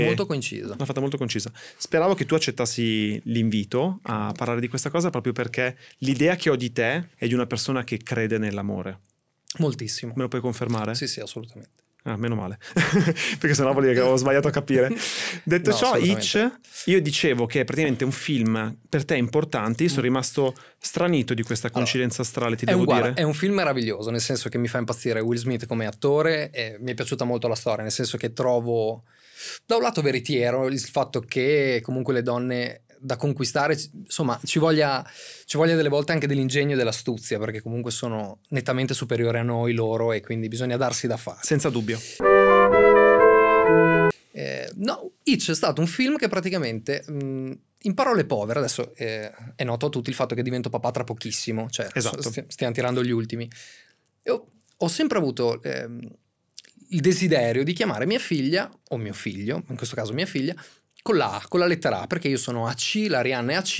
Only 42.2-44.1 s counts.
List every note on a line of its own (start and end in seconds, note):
42.20 42.69 G3
42.20 42.46 G4
42.20 43.38 B4
42.20 42.70 D5
42.48 42.70 F4
42.70 43.18 G#3
42.70 44.11 E4
42.70 42.94 E5
42.94 43.17 D5
43.18 43.65 A3
43.18 43.65 C5
43.41 43.89 A4
43.65 44.11 E3
43.65 44.11 B4
43.91 44.11 G#4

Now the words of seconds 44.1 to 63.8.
Eh, no, Hitch è stato un film che praticamente, mh, in parole povere, adesso eh, è noto a tutti il fatto che divento papà tra pochissimo, cioè Esatto. sti- stiamo tirando gli ultimi. E ho, sempre avuto ehm, il desiderio di chiamare mia figlia, o mio figlio, in questo caso mia figlia, con la A, con la lettera A, perché io sono AC, la Rihanna è AC,